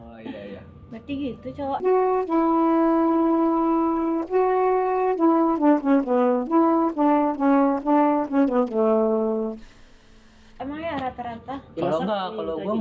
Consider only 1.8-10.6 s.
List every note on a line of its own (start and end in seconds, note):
1.80 2.24 F#4
2.24 4.24 E4
4.27 5.15 F#4
5.15 5.58 E4
5.58 5.80 D4
5.80 6.02 C#4
6.03 6.47 B3
6.47 6.91 E4
6.93 7.35 D4
7.35 7.80 C#4
7.82 8.27 D4
8.28 8.48 C#4
8.48 8.67 B3
8.67 9.56 A3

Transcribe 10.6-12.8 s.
Emang ya rata-rata. Ya, kalau enggak kalau gue gitu?